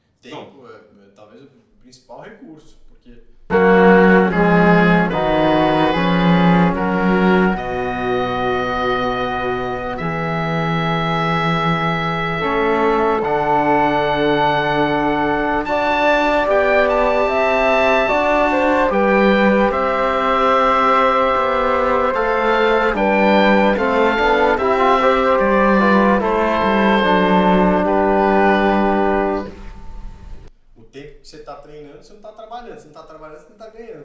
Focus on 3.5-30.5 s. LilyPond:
<<
  \new Staff \with { instrumentName = "oboe" } { \time 4/4 \tempo 4 = 74 fis'4 gis'4 b'2 | ais'4 dis''2. | e''1 | fis''2. a''4 |
g''8 a''2~ a''8 g''4 | e''2. f''4 | g''4 f''4 e''4 d''4 | c''2 b'2 | }
  \new Staff \with { instrumentName = "flute" } { \time 4/4 cis'2 fis'4 gis'4 | fis'1 | gis'2. a'4~ | a'2. d''4~ |
d''4 e''4 d''8 c''8 b'4 | c''1 | b'4 a'4 g'8 c''4 b'8 | a'2 g'2 | }
  \new Staff \with { instrumentName = "trombone" } { \time 4/4 ais4 gis4 dis'4 cis'4~ | cis'4 b2.~ | b2. cis'4 | d'2. fis'4 |
g'2 fis'4 g'4~ | g'2. a'4 | d'4 c'8 d'8 e'16 f'16 g'4 f'8 | e'4 d'2. | }
  \new Staff \with { instrumentName = "cello" } { \time 4/4 fis4 f4 dis4 f4 | fis4 b,2. | e2. a4 | d2. d'4 |
b4 c'4 d'4 g4 | c'2 b4 a4 | g4 a8 b8 c'4 g4 | a8 g8 fis4 g2 | }
>>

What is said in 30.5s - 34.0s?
o tempo que você está treinando, você não está trabalhando. Você não está trabalhando, você não está ganhando.